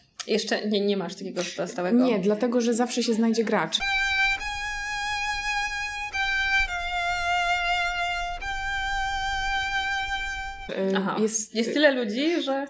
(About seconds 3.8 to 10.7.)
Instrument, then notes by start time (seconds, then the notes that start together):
violin
3.80 G5
4.39 G#5
6.13 G5
6.68 F5
8.41 G5